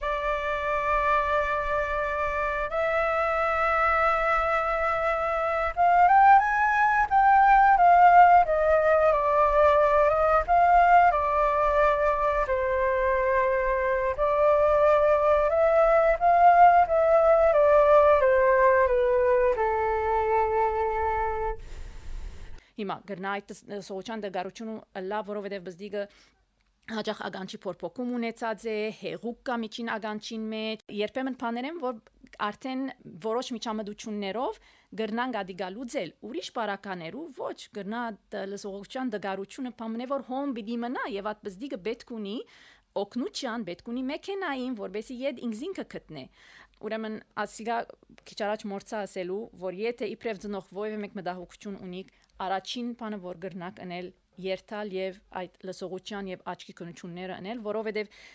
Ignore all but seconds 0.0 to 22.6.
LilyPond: \new Staff \with { instrumentName = "flute" } { \time 4/4 \tempo 4 = 89 d''1 | e''1~ | e''8 f''8 g''8 gis''4 g''4 f''8~ | f''8 dis''4 d''4. dis''8 f''8~ |
f''8 d''2 c''4.~ | c''4 d''2 e''4 | f''4 e''4 d''4 c''4 | b'4 a'2. | }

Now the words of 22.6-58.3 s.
Հիմա գրնա այդ լսողության դգարությունը լավ, որովհետև բզդիգը հաջող ագանչի փորփոքում ունեցած է, հեղուկ կա միջին ագանչին մեջ։ Երբեմն բաներ են, որ արդեն որոշ միջամտություններով գրնան գադիգալուձել ուրիշ բարականերու ոչ գրնա լսողության դգարությունը բամն է որ հոմ բիդի մնա եւ այդ բզդիգը պետք ունի օկնուչյան պետք ունի մեքենային, որբեսի իդ ինքզինքը գտնե։ Ուրեմն ասիգա քիչ առաջ մորցա ասելու, որ եթե իբրև ծնող ովևէ մեկ մտահոգություն ունի, առաջին բանը որ գրնակ անել երթալ եւ այդ լսողության եւ աչքի քնությունները անել, որովհետեւ